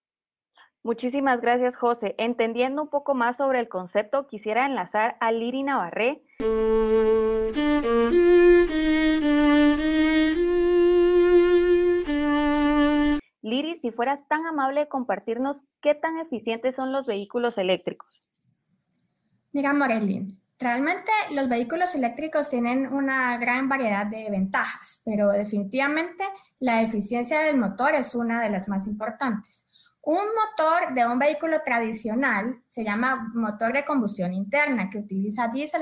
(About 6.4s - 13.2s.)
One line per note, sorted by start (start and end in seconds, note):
6.40 7.53 A3
7.56 7.83 D4
7.83 8.11 A#3
8.11 8.67 F4
8.68 9.21 D#4
9.21 9.78 D4
9.78 10.34 D#4
10.34 12.04 F4
12.06 13.19 D4